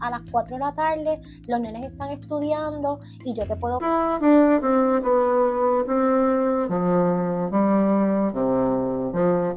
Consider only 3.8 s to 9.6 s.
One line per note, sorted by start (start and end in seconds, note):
3.80 4.20 E4
4.20 4.61 D4
4.61 5.02 C4
5.02 5.84 B3
5.86 6.68 C4
6.68 7.50 F3
7.50 8.32 G3
8.32 9.12 C3
9.12 9.53 F3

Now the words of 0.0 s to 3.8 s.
a las 4 de la tarde los nenes están estudiando y yo te puedo